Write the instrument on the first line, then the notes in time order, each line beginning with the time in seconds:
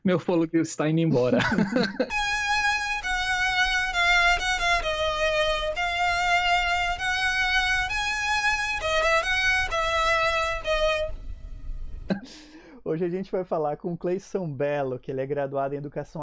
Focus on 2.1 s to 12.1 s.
violin
2.10 G#5
3.03 F#5
3.93 F5
4.39 F#5
4.59 F5
4.82 D#5
5.76 F5
6.98 F#5
7.89 G#5
8.81 D#5
9.02 E5
9.23 F#5
9.70 E5
10.64 D#5